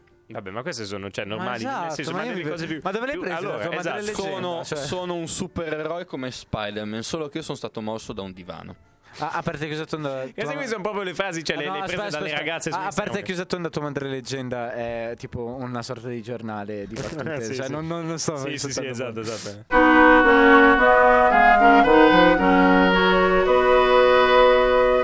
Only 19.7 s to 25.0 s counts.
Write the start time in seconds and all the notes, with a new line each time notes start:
19.70 B3 D#4 F#4 B4
20.23 A#3 C#4 C#5
20.77 B3 D#5
21.30 G#3 G#4 F5
21.59 C#4 A#4
21.83 D#3 B4 F#5
21.89 D#4
22.11 F3
22.37 F#3 C#4 A#4
22.92 F#4 C#5
23.45 B3 B4 D#5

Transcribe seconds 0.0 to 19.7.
Vabbè, ma queste sono cioè, Ma normali. esatto, nel senso, ma ma cose più. ma dove l'hai più- presa la Allora, tua esatto. Sono, cioè- sono un supereroe come Spider-Man, solo che io sono stato morso da un divano. Ah, A parte che usato onda Queste qui sono proprio le frasi, cioè, le, le prese dalle ragazze Ah, A parte Instagram. che usato onda tua madre leggenda è tipo una sorta di giornale di battute Sì, cioè, sì. non, non, non sto Sì, sì, sì, esatto, esatto.